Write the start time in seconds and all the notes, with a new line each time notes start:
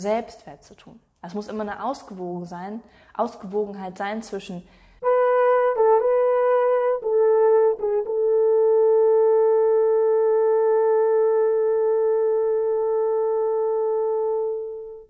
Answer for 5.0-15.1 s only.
5.02 B4
5.75 A4
6.00 B4
7.02 A4
7.79 G#4
8.05 A4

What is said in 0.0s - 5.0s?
Selbstwert zu tun. Es muss immer eine Ausgewogen sein, Ausgewogenheit sein zwischen